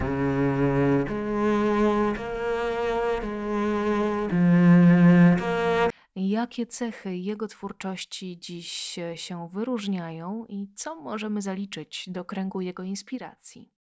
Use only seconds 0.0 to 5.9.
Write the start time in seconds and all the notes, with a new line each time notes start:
0.00 C#3
1.08 G#3
2.16 A#3
3.21 G#3
4.31 F3
5.39 A#3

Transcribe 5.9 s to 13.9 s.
Jakie cechy jego twórczości dziś się wyróżniają i co możemy zaliczyć do kręgu jego inspiracji?